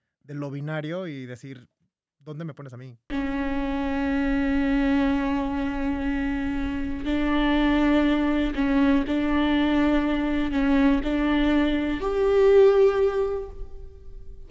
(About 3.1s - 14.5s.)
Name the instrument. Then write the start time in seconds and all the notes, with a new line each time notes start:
viola
3.10 C#4
7.05 D4
8.55 C#4
9.07 D4
10.51 C#4
11.03 D4
12.00 G4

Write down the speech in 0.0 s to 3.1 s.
de lo binario y decir, ¿dónde me pones a mí?